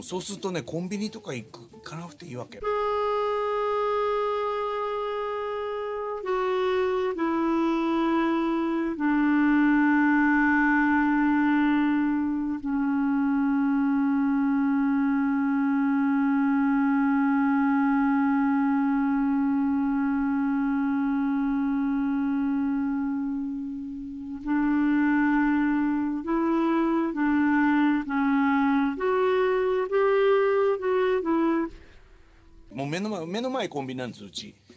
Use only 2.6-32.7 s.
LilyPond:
\new Staff \with { instrumentName = "clarinet" } { \time 4/4 \tempo 4 = 66 gis'1 | fis'4 e'2 d'4~ | d'2. cis'4~ | cis'1~ |
cis'1~ | cis'1 | d'2 e'4 d'4 | cis'4 fis'4 g'4 fis'8 e'8 | }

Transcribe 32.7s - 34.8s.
もう目の前、目の前コンビニなんです、うち。